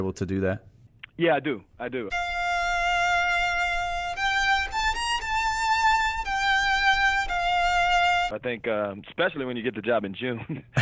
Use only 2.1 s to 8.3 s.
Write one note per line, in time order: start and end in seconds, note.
2.11 4.15 F5
4.15 4.67 G5
4.71 4.94 A5
4.94 5.20 A#5
5.21 6.24 A5
6.24 7.28 G5
7.28 8.31 F5